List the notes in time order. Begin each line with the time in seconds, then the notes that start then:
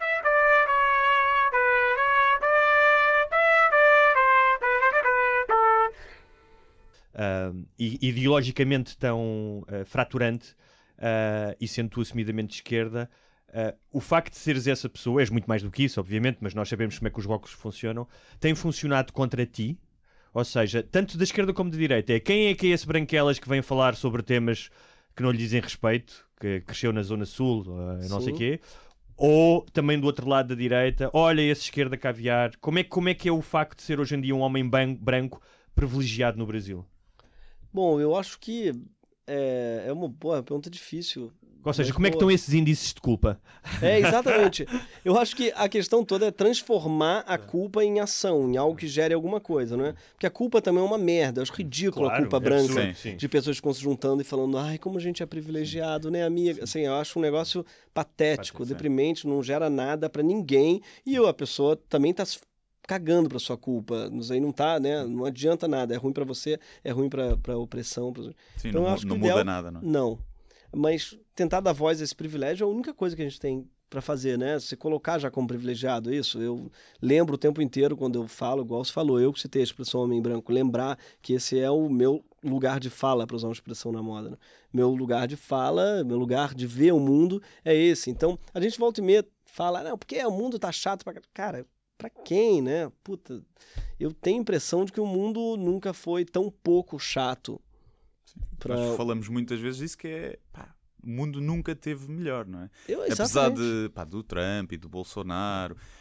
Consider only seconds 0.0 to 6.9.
0.00 E5
0.23 D5
0.67 C#5
1.52 B4
1.96 C#5
2.41 D5
3.31 E5
3.71 D5
4.15 C5
4.61 B4
4.80 C5
4.92 D5
5.03 B4
5.49 A4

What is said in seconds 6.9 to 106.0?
uh, ideologicamente tão uh, fraturante e sendo tu assumidamente de esquerda, o facto de seres essa pessoa, és muito mais do que isso, obviamente, mas nós sabemos como é que os blocos funcionam, tem funcionado contra ti. Ou seja, tanto da esquerda como da direita. É quem é que é esse branquelas que vem falar sobre temas que não lhe dizem respeito, que cresceu na Zona Sul, não sei o quê, ou também do outro lado da direita, olha esse esquerda caviar. Como é, como é que é o facto de ser hoje em dia um homem branco privilegiado no Brasil? Bom, eu acho que é, é uma boa pergunta difícil. Ou seja, como é que estão esses índices de culpa? É, exatamente. Eu acho que a questão toda é transformar a culpa em ação, em algo que gere alguma coisa, não é? Porque a culpa também é uma merda. Eu acho ridículo claro, a culpa é branca sim, sim. de pessoas que ficam se juntando e falando, ai, como a gente é privilegiado, né, amiga? Assim, eu acho um negócio patético, deprimente, não gera nada para ninguém e a pessoa também tá cagando pra sua culpa. Isso aí não tá, né? Não adianta nada. É ruim para você, é ruim pra, pra opressão. Pra... Sim, então, não, não muda nada, não. Não. mas tentar dar voz a esse privilégio é a única coisa que a gente tem para fazer, né? Se colocar já como privilegiado, isso. Eu lembro o tempo inteiro quando eu falo, igual você falou, eu que citei a expressão homem branco, lembrar que esse é o meu lugar de fala, para usar uma expressão na moda. Né? Meu lugar de fala, meu lugar de ver o mundo é esse. Então, a gente volta e meia fala, não, porque o mundo tá chato pra cara. Pra quem, né? Puta, eu tenho a impressão de que o mundo nunca foi tão pouco chato. Pra... Nós falamos muitas vezes isso que é. Pá, o mundo nunca teve melhor, não é? Eu, Apesar de, pá, do Trump e do Bolsonaro.